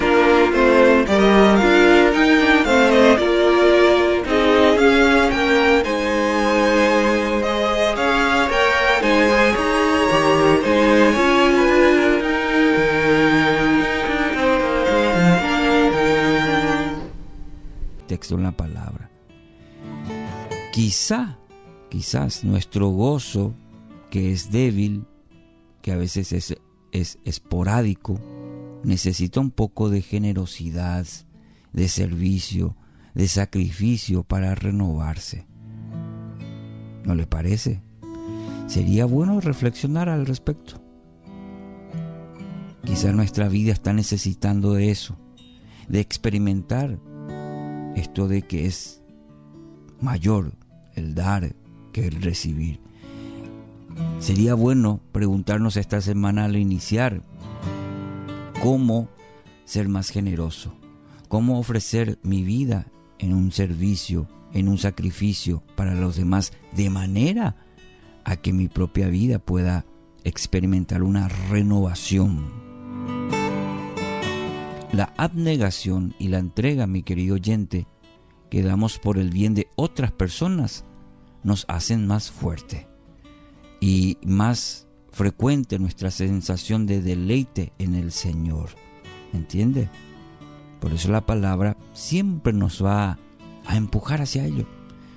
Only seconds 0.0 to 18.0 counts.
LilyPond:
<<
  \new Staff \with { instrumentName = "violin" } { \time 4/4 \tempo 4 = 113 ais'4 c''4 d''16 dis''8. f''4 | g''4 f''8 dis''8 d''2 | dis''4 f''4 g''4 gis''4~ | gis''2 dis''4 f''4 |
g''4 gis''4 ais''2 | gis''2. g''4~ | g''1 | f''2 g''2 | }
  \new Staff \with { instrumentName = "violin" } { \time 4/4 f'2 ais'2~ | ais'4 c''4 ais'2 | gis'2 ais'4 c''4~ | c''2. cis''4~ |
cis''4 c''4 cis''2 | c''4 cis''8. b'8. ais'4.~ | ais'2. c''4~ | c''4 ais'2. | }
  \new Staff \with { instrumentName = "viola" } { \time 4/4 d'4 c'4 g'4 f'4 | dis'8 d'8 c'4 f'2 | dis'4 cis'2 dis'4~ | dis'2 gis'2 |
ais'4 dis'8 gis'4. g'4 | dis'4 f'2 dis'4~ | dis'1~ | dis'4 d'4 dis'4 d'4 | }
  \new Staff \with { instrumentName = "cello" } { \time 4/4 ais4 a4 g4 d'4 | dis'4 a4 ais2 | c'4 cis'4 ais4 gis4~ | gis2. cis'4 |
ais4 gis4 dis'4 dis4 | gis4 cis'4 d'4 dis'4 | dis2 dis'8 d'8 c'8 ais8 | gis8 f8 ais4 dis2 | }
>>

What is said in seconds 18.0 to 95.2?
texto en la palabra. Quizá, quizás nuestro gozo, que es débil, que a veces es, es esporádico, necesita un poco de generosidad, de servicio, de sacrificio para renovarse. ¿No le parece? Sería bueno reflexionar al respecto. Quizá nuestra vida está necesitando de eso, de experimentar esto de que es mayor el dar que el recibir. Sería bueno preguntarnos esta semana al iniciar cómo ser más generoso, cómo ofrecer mi vida en un servicio, en un sacrificio para los demás, de manera a que mi propia vida pueda experimentar una renovación. La abnegación y la entrega, mi querido oyente, que damos por el bien de otras personas, nos hacen más fuerte y más frecuente nuestra sensación de deleite en el Señor. ¿Entiende? Por eso la palabra siempre nos va a empujar hacia ello.